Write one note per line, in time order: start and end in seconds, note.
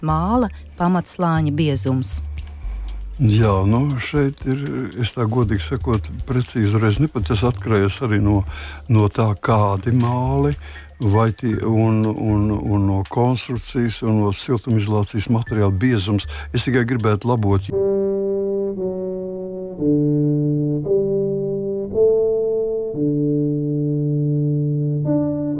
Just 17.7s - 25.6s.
17.70 18.75 G3
18.75 19.78 F#3
19.78 20.83 D3
20.84 21.89 G3
21.93 22.93 A3
22.93 25.04 D3
25.04 25.57 D4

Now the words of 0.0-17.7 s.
māla pamatslāņa biezums? Jā, nu šeit ir, es tā godīgi sakot, precīzi uzreiz nepat. Tas atkarīgs arī no, no tā, kādi māli vai tie, un, un, un no konstrukcijas un no siltumizolācijas materiāla biezums. Es tikai gribētu labot